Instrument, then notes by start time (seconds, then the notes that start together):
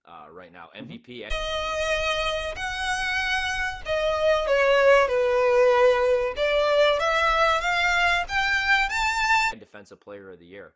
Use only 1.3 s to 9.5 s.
violin
1.30 D#5
2.55 F#5
3.85 D#5
4.47 C#5
5.08 B4
6.36 D5
6.99 E5
7.60 F5
8.28 G5
8.89 A5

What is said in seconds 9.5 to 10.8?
and Defensive Player of the Year.